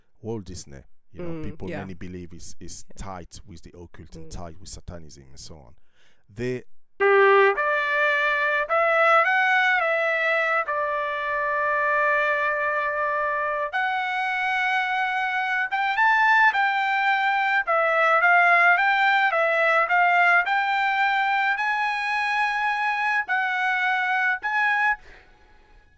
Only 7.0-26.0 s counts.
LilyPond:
\new Staff \with { instrumentName = "trumpet" } { \time 4/4 \tempo 4 = 107 g'4 d''2 e''4 | fis''4 e''4. d''4.~ | d''1 | fis''2.~ fis''8 g''8 |
a''4 g''2 e''4 | f''4 g''4 e''4 f''4 | g''2 gis''2~ | gis''4 fis''2 gis''4 | }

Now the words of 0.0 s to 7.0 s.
Walt Disney. You know, Mm, people yeah. many believe is is Yeah. tied with the occult and Mm. tied with satanism and so on. They've